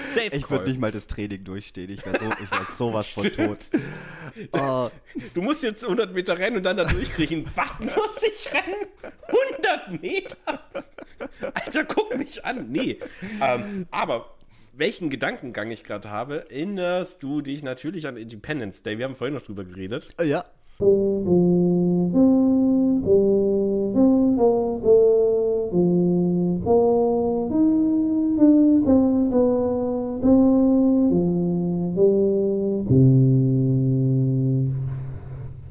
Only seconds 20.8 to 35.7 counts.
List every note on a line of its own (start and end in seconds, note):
20.80 21.25 G3
21.25 22.13 F3
22.13 23.03 C4
23.05 23.94 G3
23.94 24.37 C4
24.37 24.82 A#3
24.83 25.71 A3
25.71 26.61 F3
26.65 27.50 A#3
27.50 28.37 D#4
28.37 28.82 D4
28.85 29.30 C4
29.31 30.20 B3
30.22 31.10 C4
31.10 31.95 F3
31.95 32.85 G3
32.89 34.68 C3